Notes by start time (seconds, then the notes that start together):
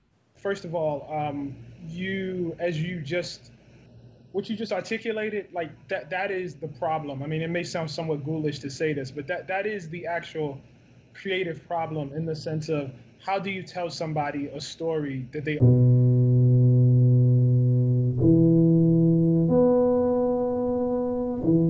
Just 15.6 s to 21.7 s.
15.60 B2
18.20 E3
19.49 B3
21.43 E3